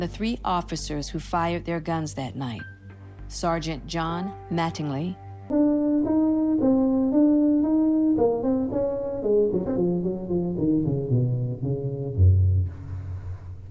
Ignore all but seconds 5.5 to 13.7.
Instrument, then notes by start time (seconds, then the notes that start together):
tuba
5.50 D4
6.05 D#4
6.61 C4
7.11 D4
7.63 D#4
8.17 A#3
8.42 C4
8.71 C#4
9.22 G#3
9.52 F#3
9.66 C4
9.76 F3
10.03 F#3
10.29 F3
10.58 D#3
10.85 C#3
11.10 B2
11.62 C#3
12.15 F#2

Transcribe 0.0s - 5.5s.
the three officers who fired their guns that night Sergeant John Mattingly,